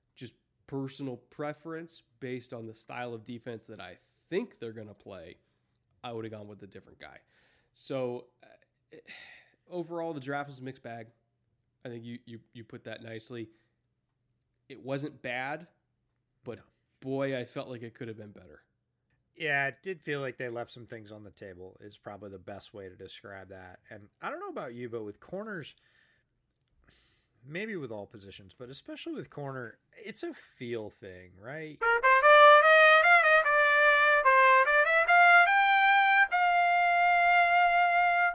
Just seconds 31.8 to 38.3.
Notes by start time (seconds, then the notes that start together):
31.81 A#4
32.02 C5
32.21 D5
32.62 D#5
33.03 F5
33.23 D#5
33.44 D5
34.24 C5
34.65 D5
34.85 E5
35.07 F5
35.46 G5
36.31 F5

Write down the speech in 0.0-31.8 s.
Just personal preference based on the style of defense that I think they're going to play. I would have gone with a different guy. So uh, overall, the draft was a mixed bag. I think you you you put that nicely. It wasn't bad, but boy, I felt like it could have been better. Yeah, it did feel like they left some things on the table. Is probably the best way to describe that. And I don't know about you, but with corners, maybe with all positions, but especially with corner, it's a feel thing, right?